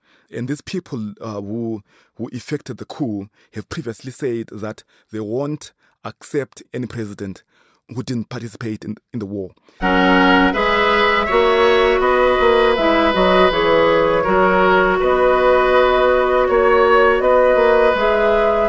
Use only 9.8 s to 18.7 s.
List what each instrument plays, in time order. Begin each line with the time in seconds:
9.80 bassoon F#3, clarinet C#4, oboe A#4, flute F#5
10.53 bassoon G#3, clarinet G#4, oboe B4, flute E5
11.26 bassoon A#3, clarinet F#4, oboe C#5
11.99 bassoon B3, oboe B4, flute D#5
12.40 bassoon A#3
12.76 bassoon G#3, clarinet E4, flute E5
13.13 bassoon F#3, clarinet F#4, flute D#5
13.50 bassoon E3, clarinet G#4, flute C#5
14.23 bassoon F#3, clarinet F#4, oboe A#4
14.99 bassoon B3, oboe B4, flute D#5
16.47 bassoon A#3, flute C#5, oboe C#5
17.19 bassoon B3, oboe B4, flute D#5
17.55 bassoon A#3
17.95 bassoon G#3, clarinet G#4, flute E5